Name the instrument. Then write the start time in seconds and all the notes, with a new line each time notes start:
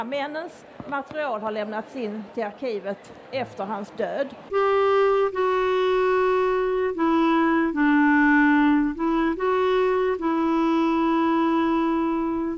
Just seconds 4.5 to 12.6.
clarinet
4.50 G4
5.32 F#4
6.94 E4
7.73 D4
8.95 E4
9.36 F#4
10.18 E4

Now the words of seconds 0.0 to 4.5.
männens material har lämnats in till arkivet efter hans död